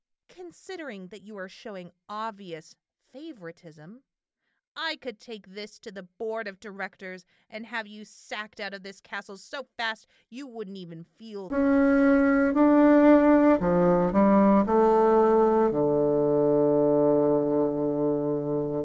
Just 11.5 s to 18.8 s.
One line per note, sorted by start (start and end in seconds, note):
11.50 12.54 C#4
12.54 13.59 D4
13.60 14.12 F3
14.12 14.64 G3
14.66 15.71 A3
15.71 18.84 D3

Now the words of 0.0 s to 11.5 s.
Considering that you are showing obvious favoritism, I could take this to the board of directors and have you sacked out of this castle so fast you wouldn't even feel